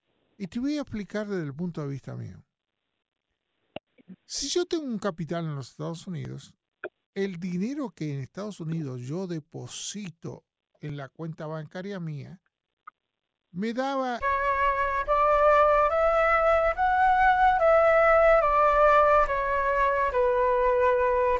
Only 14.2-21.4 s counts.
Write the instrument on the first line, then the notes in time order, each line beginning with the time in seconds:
flute
14.21 C#5
15.06 D5
15.89 E5
16.75 F#5
17.59 E5
18.41 D5
19.27 C#5
20.12 B4